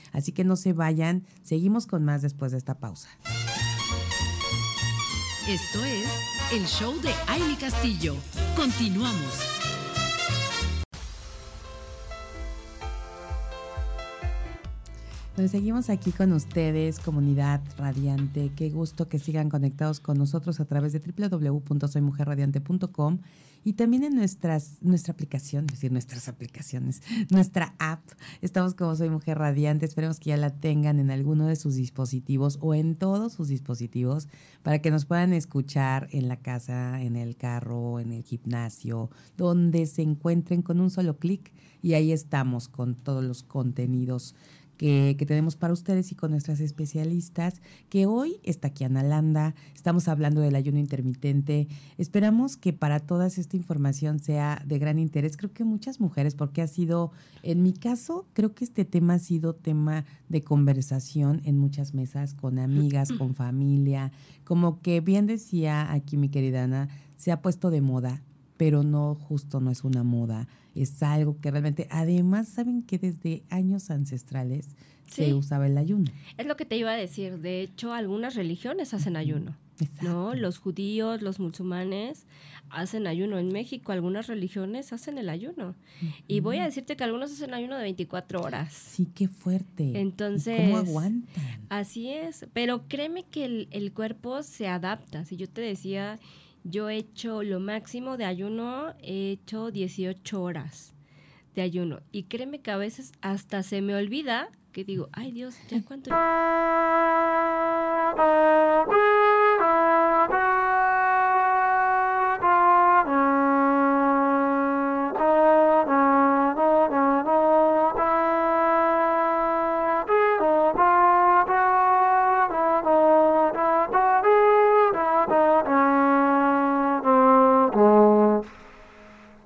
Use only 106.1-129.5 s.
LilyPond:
\new Staff \with { instrumentName = "trombone" } { \time 4/4 \tempo 4 = 86 e'2. dis'4 | gis'4 e'4 fis'2~ | fis'4 f'4 cis'2~ | cis'4 dis'4 cis'4 dis'8 cis'8 |
dis'4 e'2. | gis'8 dis'8 f'4 fis'4. e'8 | dis'4 e'8 fis'8 gis'4 e'8 dis'8 | cis'2 c'4 gis4 | }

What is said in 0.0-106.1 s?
Así que no se vayan, seguimos con más después de esta pausa. Esto es el show de Aile Castillo. Continuamos. Pues seguimos aquí con ustedes, comunidad radiante. Qué gusto que sigan conectados con nosotros a través de www.soymujerradiante.com y también en nuestras, nuestra aplicación, es decir, nuestras aplicaciones, nuestra app. Estamos como Soy Mujer Radiante. Esperemos que ya la tengan en alguno de sus dispositivos o en todos sus dispositivos para que nos puedan escuchar en la casa, en el carro, en el gimnasio, donde se encuentren con un solo clic y ahí estamos con todos los contenidos que, que tenemos para ustedes y con nuestras especialistas, que hoy está aquí Ana Landa, estamos hablando del ayuno intermitente. Esperamos que para todas esta información sea de gran interés. Creo que muchas mujeres, porque ha sido, en mi caso, creo que este tema ha sido tema de conversación en muchas mesas, con amigas, con familia. Como que bien decía aquí mi querida Ana, se ha puesto de moda pero no justo no es una moda, es algo que realmente, además, saben que desde años ancestrales Sí. se usaba el ayuno. Es lo que te iba a decir. De hecho, algunas religiones hacen ayuno. Exacto. ¿no? Los judíos, los musulmanes hacen ayuno. En México algunas religiones hacen el ayuno. Y voy a decirte que algunos hacen ayuno de 24 horas. Sí, qué fuerte. ¿Y Entonces- ¿Cómo aguantan? Así es, pero créeme que el, el cuerpo se adapta. Si yo te decía, yo he hecho lo máximo de ayuno, he hecho 18 horas de ayuno. Y créeme que a veces hasta se me olvida que digo, ay Dios, ¿ya cuánto